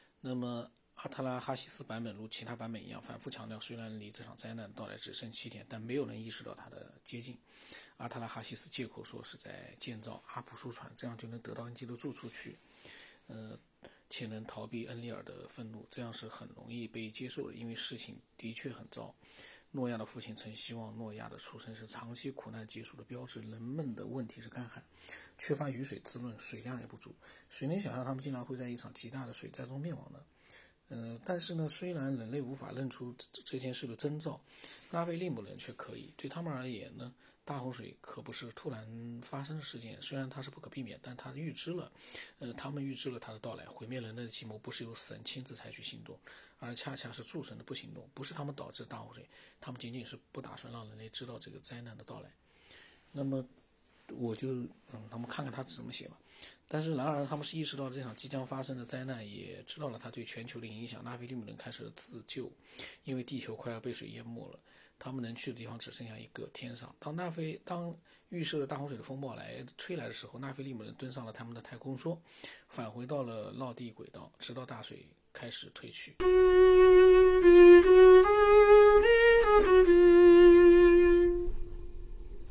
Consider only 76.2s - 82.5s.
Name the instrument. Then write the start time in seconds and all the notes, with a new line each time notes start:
viola
76.20 F#4
77.42 F4
77.83 F#4
78.23 G#4
79.03 A#4
79.43 G#4
79.65 F#4
79.84 F4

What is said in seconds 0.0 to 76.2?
那么阿特拉哈西斯版本如其他版本一样，反复强调，虽然离这场灾难到来只剩七天，但没有人意识到它的接近。阿特拉哈西斯借口说是在建造阿普苏船，这样就能得到恩基的住处去，呃，且能逃避恩利尔的愤怒，这样是很容易被接受的，因为事情的确很糟。诺亚的父亲曾希望诺亚的出生是长期苦难结束的标志。人们的问题是干旱，缺乏雨水滋润，水量也不足。谁能想象他们竟然会在一场极大的水灾中灭亡呢？呃，但是呢，虽然人类无法认出这这件事的征兆，拉菲利姆人却可以。对他们而言呢，大洪水可不是突然发生的事件，虽然它是不可避免，但它预知了，呃，他们预知了它的到来。毁灭人类的计谋不是由神亲自采取行动，而恰恰是诸神的不行动。不是他们导致大洪水，他们仅仅是不打算让人类知道这个灾难的到来。那么。我就嗯，他们看看他怎么写吧。但是，然而，他们是意识到了这场即将发生的灾难，也知道了它对全球的影响。拉菲利姆人开始自救，因为地球快要被水淹没了，他们能去的地方只剩下一个天上。当纳菲当预设的大洪水的风暴来吹来的时候，纳菲利姆人登上了他们的太空梭，返回到了落地轨道，直到大水开始退去。